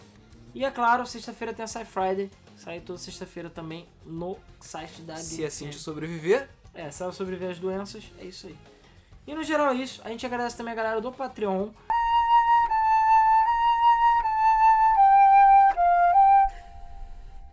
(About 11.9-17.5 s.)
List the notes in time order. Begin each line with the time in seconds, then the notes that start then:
11.90 A#5
12.68 A5
13.45 A#5
14.22 A5
14.96 G5
15.75 F5
16.12 G5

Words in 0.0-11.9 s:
E é claro, sexta-feira tem a Sci Friday, sai toda sexta-feira também no site da Se Game assim de sobreviver, É, sabe sobreviver às doenças, é isso aí. E no geral é isso. A gente agradece também a galera do Patreon,